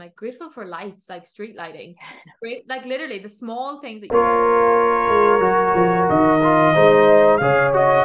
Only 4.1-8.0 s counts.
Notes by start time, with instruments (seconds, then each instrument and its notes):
4.10 tuba A#3, trombone F4, horn A#4, trumpet C#5
5.08 tuba G#3
5.40 tuba F#3, trombone F#4
5.74 tuba F3
6.09 tuba D#3, trumpet D#5
6.43 trombone F4
6.74 tuba G#3, trombone D#4, horn C5
7.37 tuba C#3, trombone G#4, horn C#5, trumpet F5
7.73 trombone F#4, trumpet D#5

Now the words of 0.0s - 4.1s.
like, grateful for lights, like street lighting. Great, like literally the small things that